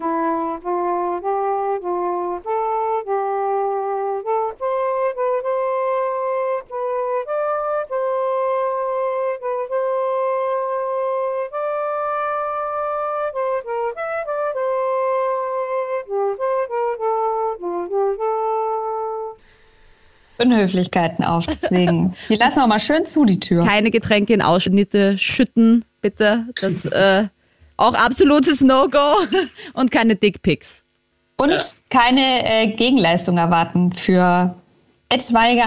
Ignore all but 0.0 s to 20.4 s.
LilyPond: \new Staff \with { instrumentName = "saxophone" } { \time 4/4 \tempo 4 = 99 e'4 f'4 g'4 f'4 | a'4 g'2 a'8 c''8~ | c''8 b'8 c''2 b'4 | d''4 c''2~ c''8 b'8 |
c''2. d''4~ | d''2 c''8 ais'8 e''8 d''8 | c''2~ c''8 g'8 c''8 ais'8 | a'4 f'8 g'8 a'2 | }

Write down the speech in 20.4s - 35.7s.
Unhöflichkeiten auf. Deswegen, die lassen wir mal schön zu, die Tür. Keine Getränke in Ausschnitte schütten, bitte. Das äh, auch absolutes No-Go und keine Dickpics. Und keine äh, Gegenleistung erwarten für etwaige